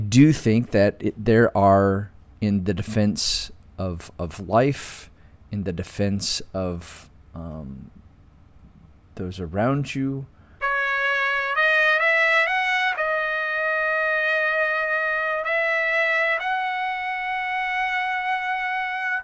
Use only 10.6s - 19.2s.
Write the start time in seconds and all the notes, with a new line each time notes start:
10.61 C#5
11.55 D#5
11.99 E5
12.46 F#5
12.96 D#5
15.44 E5
16.39 F#5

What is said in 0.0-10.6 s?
do think that it, there are in the defense of of life, in the defense of um, those around you.